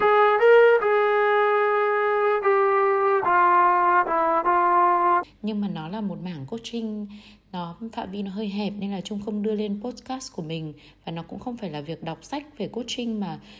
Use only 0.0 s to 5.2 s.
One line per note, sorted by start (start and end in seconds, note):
0.00 0.39 G#4
0.39 0.80 A#4
0.80 2.42 G#4
2.42 3.23 G4
3.24 4.05 F4
4.06 4.44 E4
4.44 5.23 F4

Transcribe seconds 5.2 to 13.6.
Nhưng mà nó là một mảng coaching. Nó, phạm vi nó hơi hẹp nên là trung không đưa lên podcast của mình. Và nó cũng không phải là việc đọc sách về coaching mà